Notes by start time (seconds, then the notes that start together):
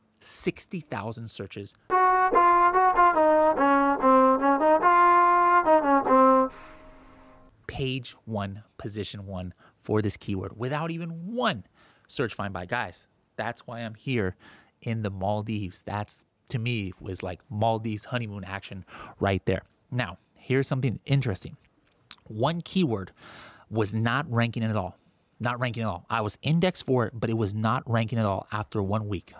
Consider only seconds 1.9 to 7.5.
1.90 F#4
2.34 F4
2.73 F#4
2.96 F4
3.14 D#4
3.57 C#4
4.01 C4
4.39 C#4
4.59 D#4
4.81 F4
5.65 D#4
5.82 C#4
6.07 C4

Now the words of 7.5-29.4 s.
page one, position one for this keyword without even one search find buy. Guys, that's why I'm here in the Maldives. That's to me was like Maldives honeymoon action right there. Now, here's something interesting. One keyword was not ranking at all. Not ranking at all. I was indexed for it, but it was not ranking at all after one week.